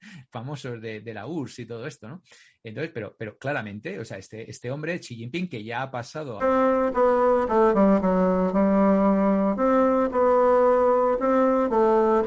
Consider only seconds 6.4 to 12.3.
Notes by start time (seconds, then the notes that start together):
6.40 C4
6.94 B3
7.48 A3
7.74 G3
8.01 F#3
8.52 G3
9.56 C4
10.11 B3
11.19 C4
11.69 A3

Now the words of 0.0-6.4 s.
famosos de, la URSS y todo esto, ¿no? Entonces, pero, pero claramente, o sea, este, este hombre, Xi Jinping, que ya ha pasado